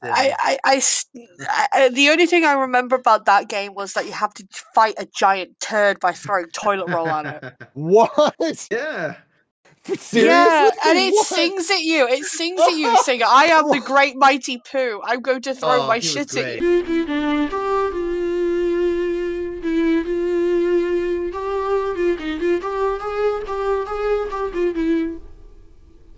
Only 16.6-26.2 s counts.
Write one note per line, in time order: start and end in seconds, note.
16.60 16.81 F4
16.87 17.06 E4
17.06 17.49 D4
17.50 17.91 G4
17.91 19.62 F4
19.62 20.04 E4
20.04 21.32 F4
21.32 21.95 G4
21.95 22.17 F4
22.19 22.39 D#4
22.39 22.61 F4
22.61 23.00 G4
23.00 23.42 G#4
23.47 23.86 G4
23.86 24.29 G#4
24.31 24.52 G4
24.53 24.74 F4
24.74 25.17 E4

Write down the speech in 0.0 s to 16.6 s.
And, I, I, I s- I- I- the only thing I remember about that game was that you have to fight a giant turd by throwing toilet roll on it. What? yeah. Seriously? Yeah, and it What? sings at you. It sings at you, singer. "I am the great mighty poo. I'm going to throw Oh, my shit great.